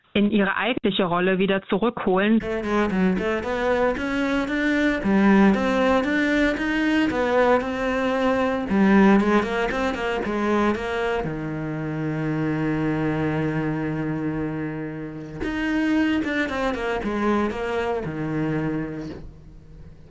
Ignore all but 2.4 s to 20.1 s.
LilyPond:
\new Staff \with { instrumentName = "cello" } { \time 4/4 \tempo 4 = 115 a8 gis8 fis8 a8 b4 cis'4 | d'4 g4 c'4 d'4 | dis'4 b4 c'2 | g4 gis8 ais8 c'8 ais8 gis4 |
ais4 dis2.~ | dis1~ | dis4 dis'4. d'8 c'8 ais8 | gis4 ais4 dis2 | }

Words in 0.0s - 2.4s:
in ihre eigentliche Rolle wieder zurückholen,